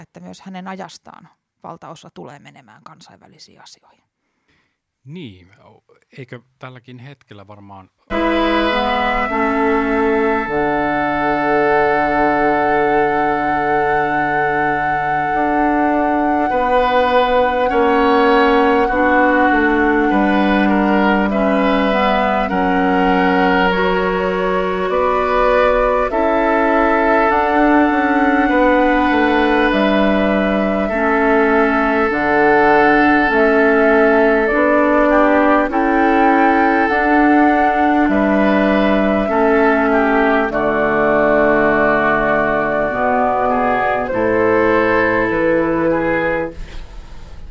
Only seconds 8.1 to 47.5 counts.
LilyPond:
<<
  \new Staff \with { instrumentName = "flute" } { \time 4/4 \tempo 4 = 50 e''2 fis''2~ | fis''1~ | fis''2. e''4 | fis''4 cis''4 d''4 e''4 |
fis''2 e''2 | fis''4 e''4 d''4 g''4 | fis''4 e''2 d''4~ | d''2 c''4 b'4 | }
  \new Staff \with { instrumentName = "oboe" } { \time 4/4 b'4 a'2.~ | a'2. b'4 | cis''4 fis'4 b'8 ais'8 b'4 | ais'2 b'4 a'4~ |
a'4 b'2 a'4~ | a'2~ a'8 g'8 a'4~ | a'4 b'4 a'8 g'8 fis'4~ | fis'4. gis'8 a'4. gis'8 | }
  \new Staff \with { instrumentName = "clarinet" } { \time 4/4 e'8 b8 cis'4 d'2~ | d'1 | cis'4 d'2 cis'8 b8 | cis'4 fis'2 e'4 |
d'2. cis'4 | d'4 cis'4 d'4 e'4 | d'2 cis'4 a4~ | a4 b4 e'2 | }
  \new Staff \with { instrumentName = "bassoon" } { \time 4/4 gis4 a4 d2~ | d2 d'4 b4 | ais4 b8 a8 g2 | fis2 b4 cis'4 |
d'8 cis'8 b8 a8 g4 a4 | d4 a4 b4 cis'4 | d'4 g4 a4 d4~ | d4 b,4 a,4 e4 | }
>>